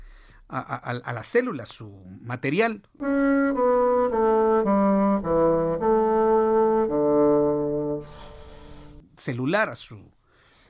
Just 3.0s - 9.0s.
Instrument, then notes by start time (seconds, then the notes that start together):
bassoon
3.00 C#4
3.54 B3
4.10 A3
4.63 G3
5.23 E3
5.79 A3
6.87 D3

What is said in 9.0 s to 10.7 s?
celular, a su,